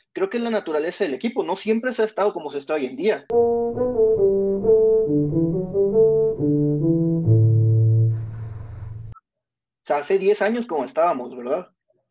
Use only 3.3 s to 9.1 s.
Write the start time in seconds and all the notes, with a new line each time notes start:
3.30 A#3
3.76 B3
3.94 A3
4.17 G3
4.62 A3
5.06 D3
5.32 E3
5.51 F#3
5.72 G3
5.92 A3
6.39 D3
6.80 E3
7.25 A2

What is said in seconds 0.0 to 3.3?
creo que es la naturaleza del equipo. No siempre se ha estado como se está hoy en día.